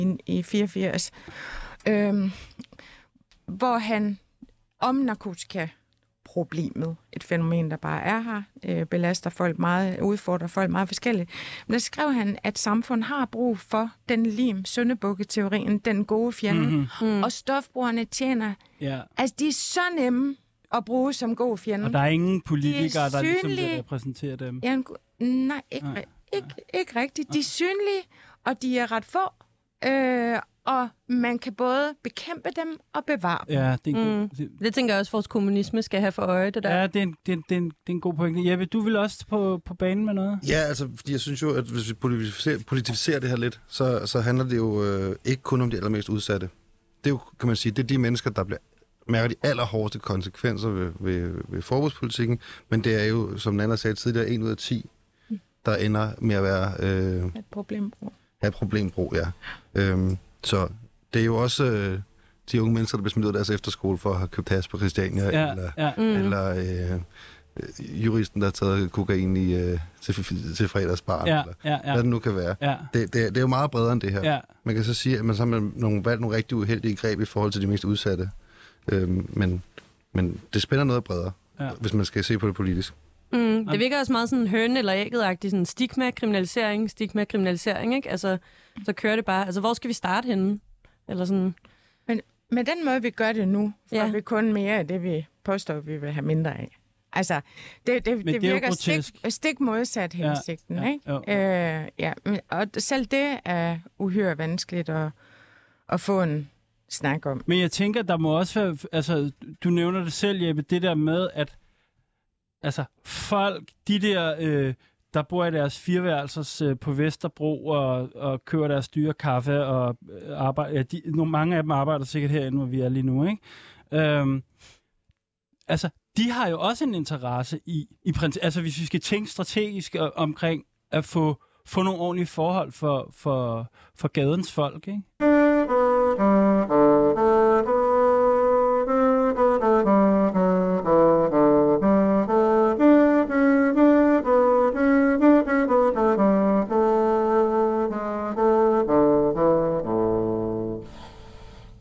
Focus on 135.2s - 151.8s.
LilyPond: \new Staff \with { instrumentName = "bassoon" } { \time 4/4 \tempo 4 = 123 d'4 b4 g4 d4 | a4 b2~ b8 c'8~ | c'8 b8 a8 g4 fis4 e8~ | e8 d4 g4 a4 d'8~ |
d'8 cis'4 d'4 b4 cis'8~ | cis'8 d'8 cis'8 b8 a8 g4 a8~ | a2 gis4 a4 | d4 e4 a,2 | }